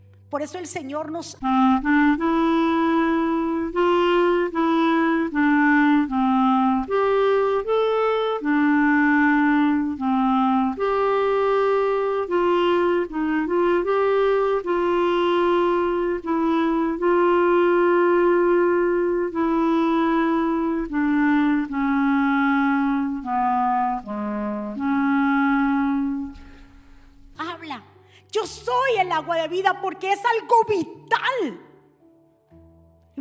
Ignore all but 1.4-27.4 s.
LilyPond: \new Staff \with { instrumentName = "clarinet" } { \time 4/4 \tempo 4 = 77 c'8 d'8 e'2 f'4 | e'4 d'4 c'4 g'4 | a'4 d'2 c'4 | g'2 f'4 dis'8 f'8 |
g'4 f'2 e'4 | f'2. e'4~ | e'4 d'4 cis'2 | b4 gis4 cis'2 | }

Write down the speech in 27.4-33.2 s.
habla. Yo soy el agua de vida porque es algo vital. Y